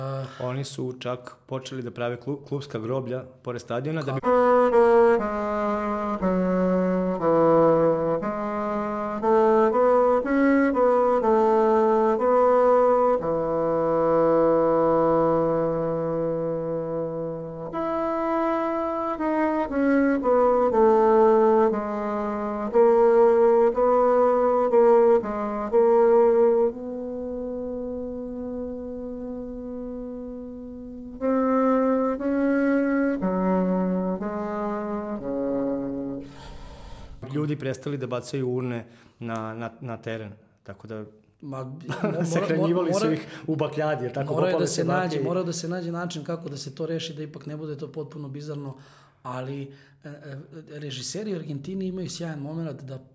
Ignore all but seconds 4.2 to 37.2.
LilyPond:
\new Staff \with { instrumentName = "bassoon" } { \time 4/4 \tempo 4 = 60 b8 ais8 gis4 fis4 e4 | gis4 a8 b8 cis'8 b8 a4 | b4 e2.~ | e4. e'4. dis'8 cis'8 |
b8 a4 gis4 ais4 b8~ | b8 ais8 gis8 ais4 b4.~ | b2. c'4 | cis'4 fis4 gis4 cis4 | }